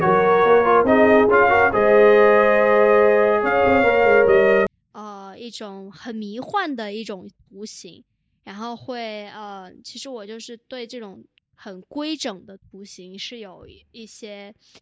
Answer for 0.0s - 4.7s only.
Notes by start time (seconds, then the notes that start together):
0.00 F#3 F#4 A#4 C#5
0.44 A#3
0.64 F4
0.83 C4 D#4 G#4 D#5
1.28 C#4 F4 F5
1.49 F#4 A#4
1.72 G#3 G#4 C5 D#5
3.40 C#4 C#5 F5
3.66 C4
3.83 A#3 A#4
4.04 G#3
4.26 G3 D#5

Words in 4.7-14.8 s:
呃，一种很迷幻的一种图形，然后会呃，其实我就是对这种。很规整的图形是有一些，